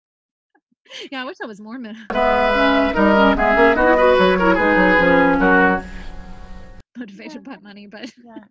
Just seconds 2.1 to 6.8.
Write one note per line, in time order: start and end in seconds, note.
2.10 2.92 G#3
2.10 2.52 B3
2.10 2.94 B4
2.10 2.94 E5
2.54 2.93 C#4
2.93 3.35 G3
2.93 3.13 D#4
2.93 3.35 A#4
2.93 3.35 D#5
3.16 3.35 C#4
3.35 3.55 G#3
3.35 3.53 B3
3.35 3.76 G#4
3.35 3.74 E5
3.53 3.75 A#3
3.53 3.73 C#4
3.74 4.16 B3
3.74 3.85 D#4
3.74 3.96 F#4
3.74 4.15 D#5
3.85 3.95 E4
3.97 4.38 F#4
3.97 4.38 B4
4.18 4.58 F#3
4.18 4.56 C#5
4.38 4.58 E4
4.38 4.54 A#4
4.54 4.75 G#3
4.54 4.97 D#4
4.54 5.36 G#4
4.54 5.38 B4
4.75 4.96 F#3
4.97 5.39 F3
4.97 5.79 C#4
5.38 5.80 F#3
5.38 5.81 F#4
5.38 5.79 A#4